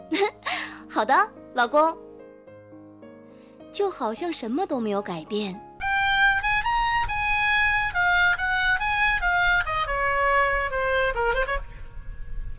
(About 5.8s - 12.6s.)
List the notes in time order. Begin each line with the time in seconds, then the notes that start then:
5.80 G5
6.42 G#5
6.64 A#5
7.08 G#5
7.94 F5
8.37 F#5
8.79 G#5
9.21 F5
9.65 D#5
9.86 C#5
10.70 C5
11.14 A#4
11.34 C5
11.46 C#5